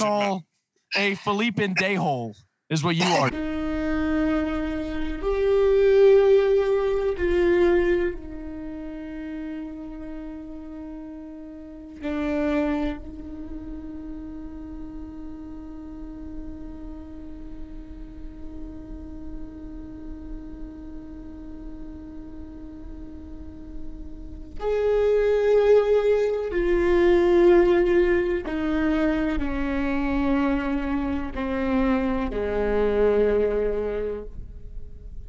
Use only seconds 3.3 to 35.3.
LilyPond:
\new Staff \with { instrumentName = "viola" } { \time 4/4 \tempo 4 = 62 dis'2 g'2 | f'4 dis'2.~ | dis'4 d'4 dis'2~ | dis'1~ |
dis'1~ | dis'2 gis'2 | f'2 dis'4 cis'4~ | cis'4 c'4 gis2 | }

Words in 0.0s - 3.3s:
man. call a Felipe Dayhole is what you are,